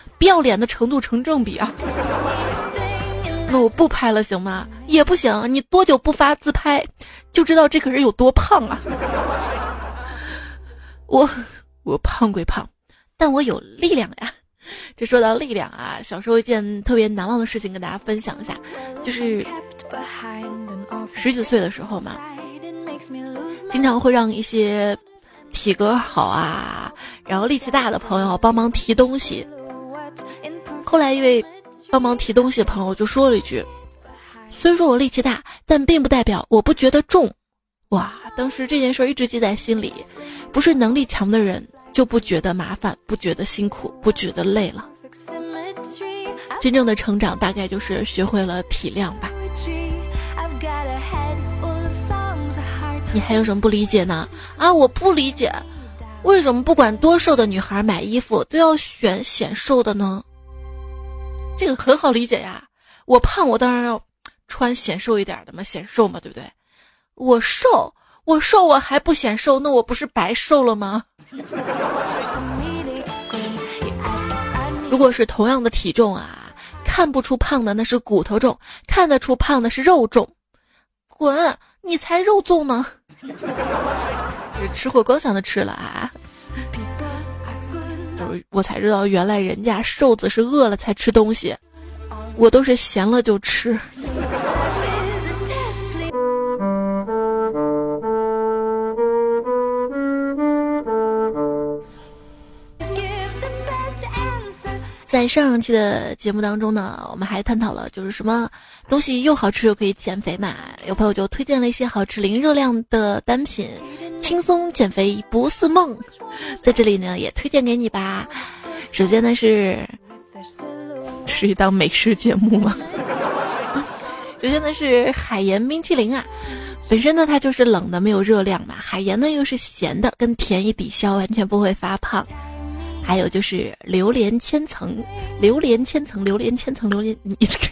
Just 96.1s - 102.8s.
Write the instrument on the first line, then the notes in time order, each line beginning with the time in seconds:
bassoon
96.10 B3
96.58 G3
97.06 A3
97.52 D3
98.00 A3
98.95 A#3
99.42 B3
99.88 C#4
100.36 D4
100.85 A3
101.31 D3